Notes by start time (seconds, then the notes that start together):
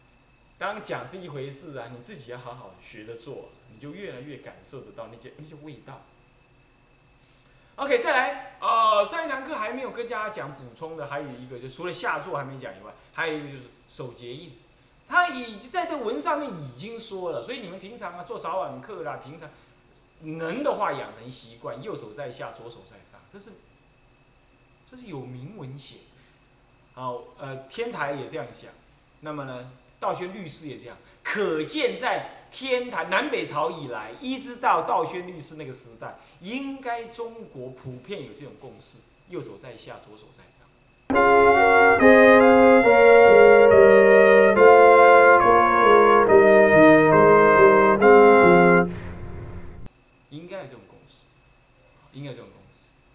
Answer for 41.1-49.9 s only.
41.10 C#4 F4 G#4 F5
41.55 F#4 A#4
41.99 C4 G#4 C5 D#5
42.39 F5
42.83 A#3 A#4 C#5
43.28 G#3
43.70 G3 D#5
44.55 A3 F4 C5 F5
45.39 A#3 A#4 C#5
45.83 G#3
46.27 G3 D#4 D#5
46.72 D#3
47.11 G#3 C5
47.56 G3
47.98 G#3 C4 G#4 F5
48.42 F3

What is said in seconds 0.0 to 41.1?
当然讲是一回事啊，你自己要好好学着做，你就越来越感受得到那些那些味道。OK，再来，呃，上一堂课还没有跟大家讲补充的，还有一个就除了下坐还没讲以外，还有一个就是手结印。他已经在这文上面已经说了，所以你们平常啊做早晚课啦，平常能的话养成习惯，右手在下，左手在上，这是这是有明文写的。好，呃，天台也这样想，那么呢，道宣律师也这样，可见在天台南北朝以来，一直到道宣律师那个时代，应该中国普遍有这种共识，右手在下，左手在上，